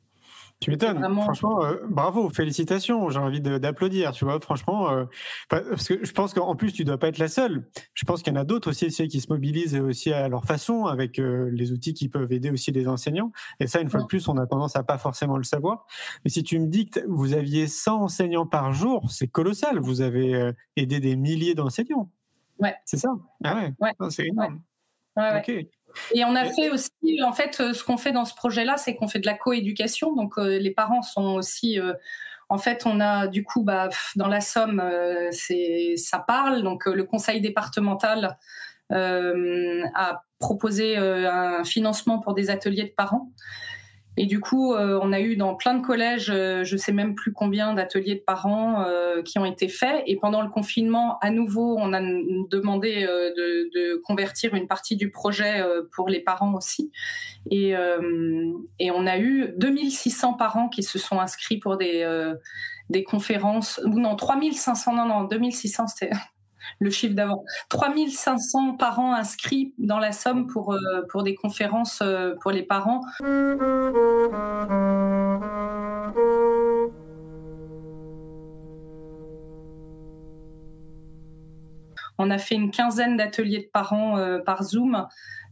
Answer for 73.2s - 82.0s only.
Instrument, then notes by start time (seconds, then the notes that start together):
bassoon
73.20 C#4
73.58 C4
73.92 A#3
74.30 G#3
74.67 G3
75.39 G#3
76.14 A#3
76.87 D#3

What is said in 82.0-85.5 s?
On a fait une quinzaine d'ateliers de parents euh, par Zoom.